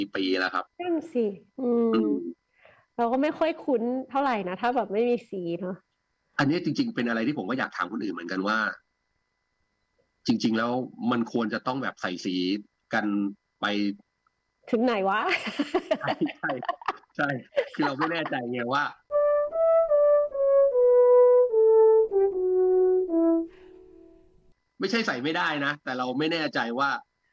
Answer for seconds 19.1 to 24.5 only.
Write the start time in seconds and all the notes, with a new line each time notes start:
19.10 D5
19.51 E5
19.88 D5
20.31 C#5
20.71 B4
21.49 A4
22.11 G4
22.31 F#4
23.08 E4